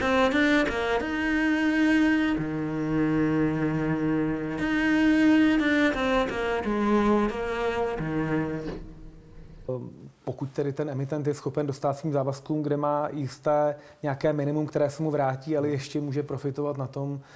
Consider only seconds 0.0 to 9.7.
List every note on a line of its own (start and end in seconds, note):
0.00 0.32 C4
0.32 0.66 D4
0.68 1.00 A#3
1.00 2.36 D#4
2.38 4.58 D#3
4.58 5.59 D#4
5.59 5.93 D4
5.93 6.28 C4
6.29 6.63 A#3
6.64 7.29 G#3
7.29 7.97 A#3
7.99 8.67 D#3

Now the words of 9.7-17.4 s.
pokud tedy ten emitent je schopen dostat svým závazkům, kde má jisté nějaké minimum, které se mu vrátí, ale ještě může profitovat na tom,